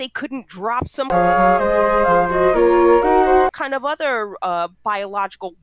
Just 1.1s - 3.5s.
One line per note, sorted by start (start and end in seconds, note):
1.10 1.34 F3
1.10 2.29 G#4
1.10 1.59 C#5
1.10 1.58 F5
1.36 1.59 F#3
1.58 2.06 G#3
1.58 2.53 C5
1.58 2.03 D#5
2.03 2.53 F3
2.03 2.27 F5
2.29 2.53 F#4
2.29 2.55 D#5
2.53 3.00 A#3
2.53 3.01 F4
2.53 3.24 A#4
2.53 3.02 C#5
3.02 3.49 D#4
3.02 3.49 F#4
3.02 3.49 F#5
3.25 3.49 C5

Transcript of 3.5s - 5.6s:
kind of other uh, biological